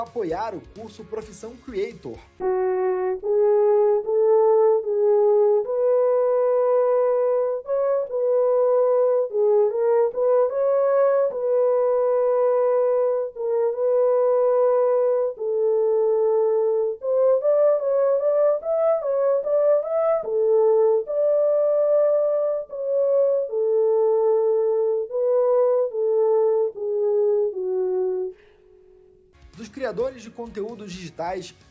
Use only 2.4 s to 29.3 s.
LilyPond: \new Staff \with { instrumentName = "horn" } { \time 4/4 \tempo 4 = 74 fis'4 gis'4 a'4 gis'4 | b'2~ b'8 cis''8 b'4~ | b'8 gis'8 ais'8 b'8 cis''4 b'4~ | b'4. ais'8 b'2 |
a'2 c''8 d''8 cis''8 d''8 | e''8 cis''8 d''8 e''8 a'4 d''4~ | d''4 cis''4 a'2 | b'4 a'4 gis'4 fis'4 | }